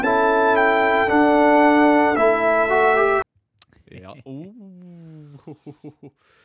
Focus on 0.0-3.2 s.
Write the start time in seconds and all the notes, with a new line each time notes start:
0.00 C#4 E4 A4 A5
0.56 G5
1.08 D4 F#5
2.15 A3 E4 E5
2.69 F#4
2.95 G4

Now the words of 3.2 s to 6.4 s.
Ja. Oh.